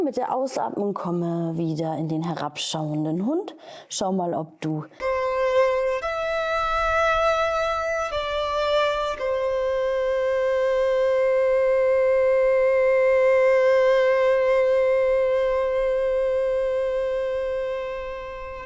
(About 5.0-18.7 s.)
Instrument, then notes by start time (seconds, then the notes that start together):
violin
5.00 C5
6.01 E5
8.11 D5
9.19 C5